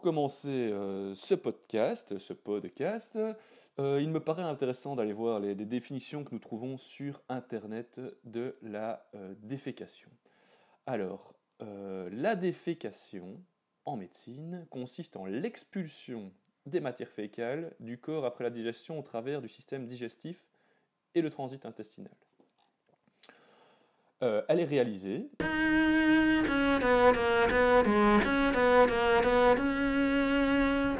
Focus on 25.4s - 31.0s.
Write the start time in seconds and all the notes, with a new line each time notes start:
25.40 D#4
26.47 C#4
26.81 B3
27.14 A#3
27.50 B3
27.85 G#3
28.24 C#4
28.53 B3
28.88 A#3
29.23 B3
29.56 C#4